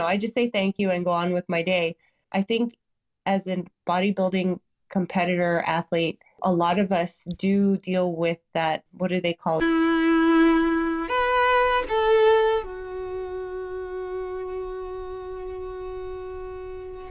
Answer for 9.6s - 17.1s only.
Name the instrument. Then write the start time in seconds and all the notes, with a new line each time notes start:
violin
9.60 E4
11.08 B4
11.88 A4
12.63 F#4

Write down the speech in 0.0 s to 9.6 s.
I just say thank you and go on with my day. I think as a bodybuilding competitor athlete, a lot of us do deal with that, what do they call